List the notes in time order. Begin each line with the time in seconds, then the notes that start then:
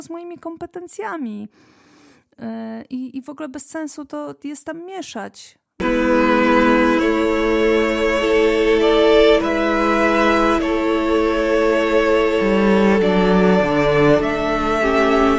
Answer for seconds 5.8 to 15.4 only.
5.80 G#3 B3 E4 B4
6.99 A3 C#5
8.20 E4 A4
8.80 D5
9.40 G#3 B4 E5
10.59 A3 A4 C#5
12.40 G3
12.99 F#3 D4 D5
13.62 D3
14.19 A3 E5
14.81 C#4 G4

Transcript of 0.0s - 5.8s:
z moimi kompetencjami. E, I, I w ogóle bez sensu to jest tam mieszać.